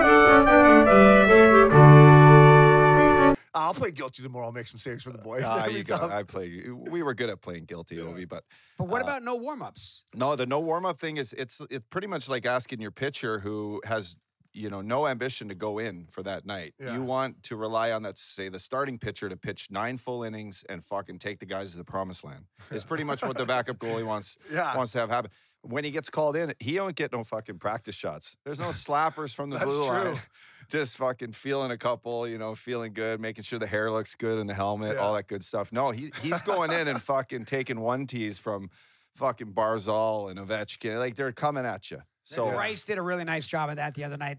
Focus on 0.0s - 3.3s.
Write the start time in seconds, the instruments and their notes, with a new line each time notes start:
0.00 double bass D4, clarinet A4, flute D5, trumpet F#5
0.27 double bass C#4
0.45 double bass B3, clarinet D4, trumpet G5
0.64 double bass A3, trumpet F#5
0.85 double bass G3, clarinet B4, trumpet E5
1.26 double bass A3, clarinet A4, flute C#5
1.50 clarinet G4
1.69 double bass D3, clarinet F#4, flute A4, trumpet D5
2.96 double bass D4
3.17 double bass C#4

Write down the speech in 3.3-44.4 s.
I'll play guilty tomorrow, I'll make some saves for the boys? Ah, you got. I play. We were good at playing guilty, Obi, but But Uh, what about no warm ups? No, the no warm up thing is it's it's pretty much like asking your pitcher who has you know no ambition to go in for that night. Yeah. You want to rely on that say the starting pitcher to pitch nine full innings and fucking take the guys to the promised land. It's pretty much what the backup goalie wants Yeah. wants to have happen. When he gets called in, he don't get no fucking practice shots. There's no slappers from the That's blue true. line. Just fucking feeling a couple, you know, feeling good, making sure the hair looks good and the helmet, Yeah. all that good stuff. No, he he's going in and fucking taking one tees from fucking Barzal and Ovechkin. Like they're coming at you. So Greiss did a really nice job of that the other night.